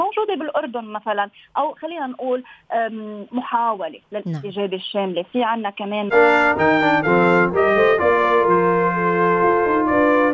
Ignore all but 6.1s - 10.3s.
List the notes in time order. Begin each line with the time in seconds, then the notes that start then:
6.10 A#3 D4 A#4 F5
6.56 D#3 D#4 G5
6.81 D4
7.02 F3 C4 A4 F5
7.51 G3 G4 A#4 D#5
7.74 A3 C5
7.98 A#3 F4 D5
8.22 A#4
8.46 F3 C5
8.93 A4
9.42 F4
9.65 D#4
9.86 D4 B4 D5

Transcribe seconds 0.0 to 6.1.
موجودة بالأردن مثلا أو خلينا نقول محاولة للاستجابة الشاملة. في عندنا كمان